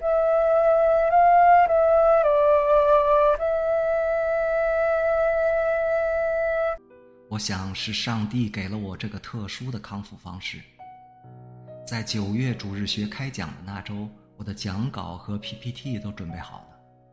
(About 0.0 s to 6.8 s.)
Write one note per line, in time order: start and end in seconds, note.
0.00 1.10 E5
1.10 1.67 F5
1.67 2.23 E5
2.23 3.36 D5
3.38 6.77 E5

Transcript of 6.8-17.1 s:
我想是上帝给了我这个特殊的康复方式。在九月主日学开讲的那周，我的讲稿和 PPT 都准备好了，